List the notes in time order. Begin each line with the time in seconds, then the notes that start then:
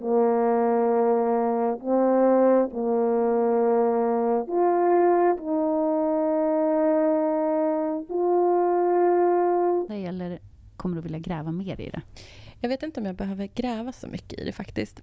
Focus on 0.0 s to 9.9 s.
0.00 A#3
1.80 C4
2.72 A#3
4.47 F4
5.37 D#4
8.09 F4